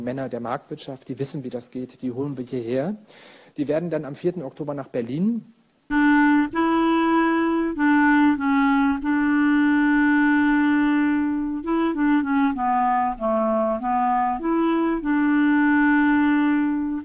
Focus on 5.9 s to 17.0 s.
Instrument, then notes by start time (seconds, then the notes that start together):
clarinet
5.90 D4
6.52 E4
7.75 D4
8.36 C#4
9.02 D4
11.63 E4
11.94 D4
12.22 C#4
12.54 B3
13.18 A3
13.79 B3
14.39 E4
15.01 D4